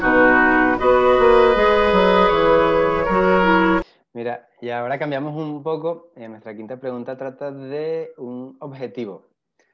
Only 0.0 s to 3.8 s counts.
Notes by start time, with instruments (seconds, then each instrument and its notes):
0.00 bassoon B2, clarinet D#4, oboe F#4, flute B4
0.78 bassoon B3, clarinet F#4, oboe B4, flute D#5
1.19 bassoon A#3
1.54 bassoon G#3, clarinet G#4
1.92 bassoon F#3
2.28 bassoon E3, flute C#5
3.04 bassoon F#3, clarinet F#4, oboe A#4
3.42 clarinet E4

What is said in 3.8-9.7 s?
Mira, y ahora cambiamos un poco. Eh, nuestra quinta pregunta trata de un objetivo